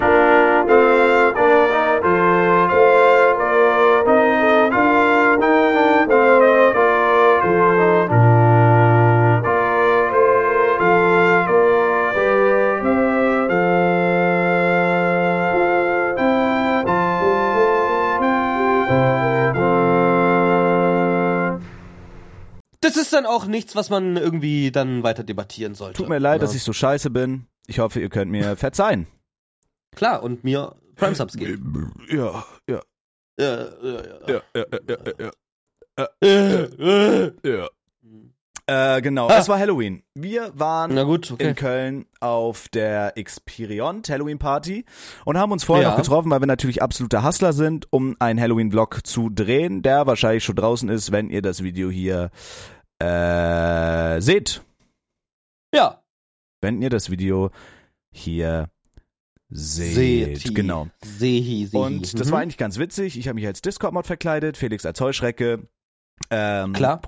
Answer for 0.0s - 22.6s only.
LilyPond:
<<
  \new Staff \with { instrumentName = "trumpet" } { \time 4/4 \tempo 4 = 89 ais'4 f''4 d''4 c''4 | f''4 d''4 dis''4 f''4 | g''4 f''8 dis''8 d''4 c''4 | ais'2 d''4 c''4 |
f''4 d''2 e''4 | f''1 | g''4 a''2 g''4~ | g''4 f''2. | }
  \new Staff \with { instrumentName = "horn" } { \time 4/4 f'2 ais'4 a'4 | c''4 ais'4. a'8 ais'4~ | ais'4 c''4 ais'4 a'4 | f'2 ais'4 c''8 ais'8 |
a'4 ais'4 b'4 c''4~ | c''1~ | c''2.~ c''8 g'8 | c''8 ais'8 a'2. | }
  \new Staff \with { instrumentName = "trombone" } { \time 4/4 d'4 c'4 d'8 dis'8 f'4~ | f'2 dis'4 f'4 | dis'8 d'8 c'4 f'4. dis'8 | d'2 f'2~ |
f'2 g'2 | a'1 | e'4 f'2. | e'4 c'2. | }
  \new Staff \with { instrumentName = "tuba" } { \time 4/4 ais4 a4 ais4 f4 | a4 ais4 c'4 d'4 | dis'4 a4 ais4 f4 | ais,2 ais4 a4 |
f4 ais4 g4 c'4 | f2. f'4 | c'4 f8 g8 a8 ais8 c'4 | c4 f2. | }
>>